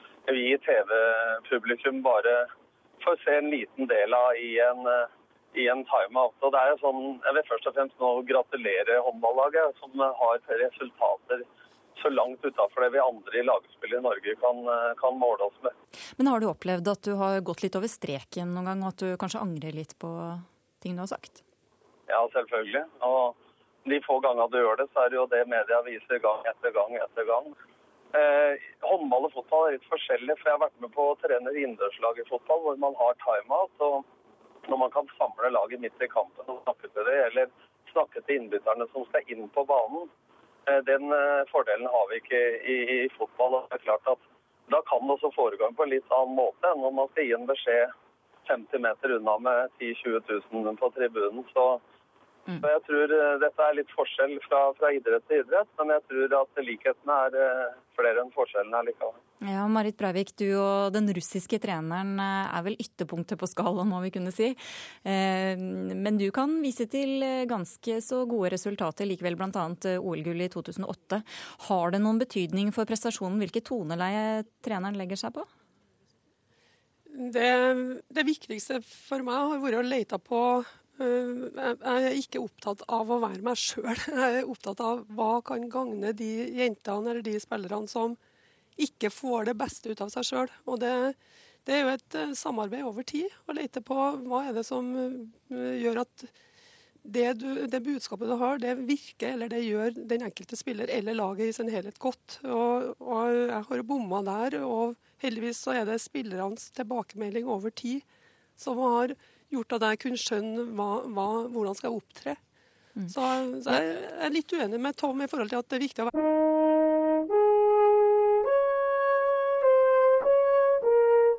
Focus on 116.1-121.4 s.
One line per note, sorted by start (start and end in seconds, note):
116.13 117.28 D#4
117.28 118.44 G#4
118.44 119.62 C#5
119.62 120.21 C5
120.22 120.81 C#5
120.82 121.38 A#4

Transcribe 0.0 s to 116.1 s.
vi i TV-publikum bare får se en liten del av i en, i en timeout. Og det er jo sånn, Jeg vil først og fremst nå gratulere håndballaget, som har resultater så langt utafor det vi andre i lagspillet i Norge kan, kan, måle oss med. Men har du opplevd at du har gått litt over streken noen gang, og at du kanskje angrer litt på ting du har sagt? Ja, selvfølgelig. Og de få gangene du gjør det, så er det jo det media viser gang etter gang etter gang. Eh, håndball og fotball er litt forskjellig, for jeg har vært med på å trene innendørslag i fotball, hvor man har timeout. og Når man kan samle laget midt i kampen og snakke til det, eller snakke til innbytterne som skal inn på banen, Eh, den eh, fordelen har vi ikke i, i fotball. og det er klart at Da kan det også foregå på en litt annen måte enn om man skal gi en beskjed 50 meter unna med 10 000-20 000 på tribunen. Så, mm. så, jeg tror eh, dette er litt forskjell fra, fra idrett til idrett, men jeg tror at likhetene er flere enn forskjellene er likevel. Ja, Marit Breivik, du og den russiske treneren eh, er vel ytterpunktet på skalaen, må vi kunne si. Eh, men du kan vise til eh, ganske så gode resultater likevel, bl.a. OL-gull i 2008. Har det noen betydning for prestasjonen hvilket toneleie treneren legger seg på? Det, det viktigste for meg har vært å lete på jeg er ikke opptatt av å være meg sjøl. Jeg er opptatt av hva kan gagne de jentene eller de spillerne som ikke får det beste ut av seg sjøl. Og det, det, er jo et eh, samarbeid over tid å lete på hva er det som eh, gjør at det, du, det, budskapet du har, det virker, eller det gjør den enkelte spiller eller laget i sin helhet godt. Og, og jeg har bomma der, og heldigvis så er det spillernes tilbakemelding over tid som har gjort at jeg kunne skjønne hva, hva, hvordan skal jeg opptre. Mm. Så, så, jeg er litt uenig med Tom i forhold til at det er viktig å